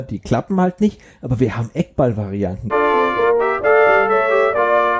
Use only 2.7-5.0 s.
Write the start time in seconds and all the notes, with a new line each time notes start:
2.70 D4 F4 A4 D5
2.92 C4
3.15 A#3 A#4
3.39 G4 E5
3.60 A3 A4 D5 F5
3.86 G3
4.07 A3 C#5 E5
4.29 G4
4.51 A#3 F4 D5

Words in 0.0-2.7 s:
Die klappen halt nicht, aber wir haben Eckball-Varianten.